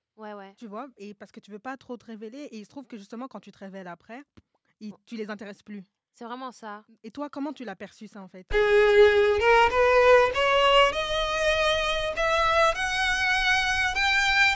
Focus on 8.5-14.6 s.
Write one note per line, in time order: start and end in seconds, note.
8.52 9.39 G#4
9.39 9.69 A#4
9.70 10.30 B4
10.34 10.92 C#5
10.92 12.13 D#5
12.16 12.75 E5
12.75 13.95 F#5
13.95 14.55 G5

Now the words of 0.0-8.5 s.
Ouais, ouais. tu vois, et parce que tu veux pas trop te révéler. Et il se trouve que justement, quand tu te révèles après, ils- tu les intéresses plus. C'est vraiment ça. Et toi, comment tu l'as perçu, ça, en fait?